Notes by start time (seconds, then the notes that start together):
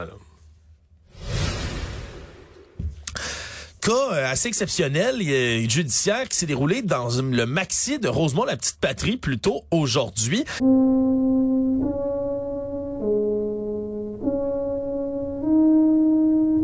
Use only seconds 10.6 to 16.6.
10.60 C4
11.82 C#4
13.00 G#3
14.23 C#4
15.42 D#4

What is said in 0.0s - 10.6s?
Là. Cas euh, assez exceptionnel euh, judiciaire qui s'est déroulé dans le maxi de Rosemont, la petite patrie, plutôt aujourd'hui.